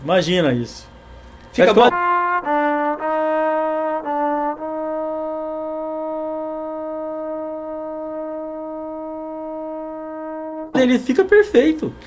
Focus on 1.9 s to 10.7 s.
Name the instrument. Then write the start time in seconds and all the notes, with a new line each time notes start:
trombone
1.90 F4
2.44 D4
2.99 D#4
4.03 D4
4.56 D#4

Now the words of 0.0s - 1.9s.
Imagina isso. Fica bom?